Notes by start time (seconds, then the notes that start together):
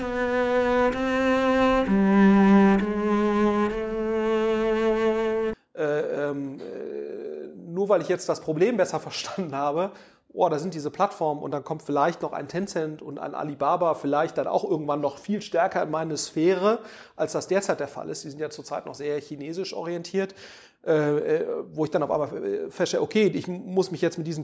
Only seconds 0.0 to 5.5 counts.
0.00 B3
0.93 C4
1.87 G3
2.80 G#3
3.70 A3